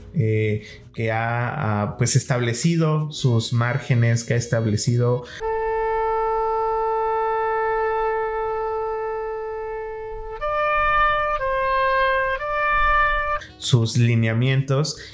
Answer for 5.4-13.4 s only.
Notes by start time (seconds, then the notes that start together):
5.40 A4
10.40 D5
11.39 C5
12.39 D5